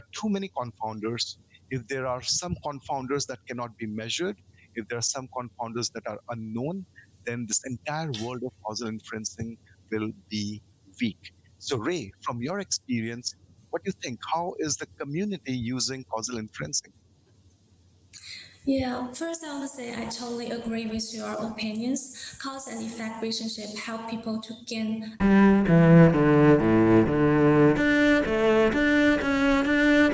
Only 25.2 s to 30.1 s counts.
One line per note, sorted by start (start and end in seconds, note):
25.20 25.65 G3
25.68 26.13 E3
26.13 26.59 D3
26.59 27.06 A2
27.06 27.76 D3
27.76 28.23 D4
28.25 28.72 A3
28.72 29.19 D4
29.21 29.65 C#4
29.65 30.12 D4